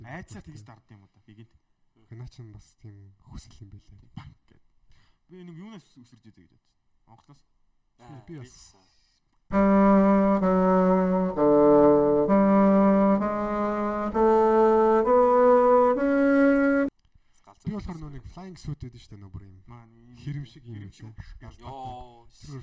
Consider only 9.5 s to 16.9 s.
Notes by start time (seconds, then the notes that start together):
9.52 G3
10.40 F#3
11.35 D3
12.27 G3
13.19 G#3
14.13 A3
15.03 B3
15.94 C#4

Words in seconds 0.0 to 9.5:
айцаа тэгж дардсан юм уу да. Би гинт Гэнаа ч бас тийм хүсэл юм байлээ. банк гэдэг. Би нэг юунаас үсэрж идэ гэж бодсон. Монголоос би бас-.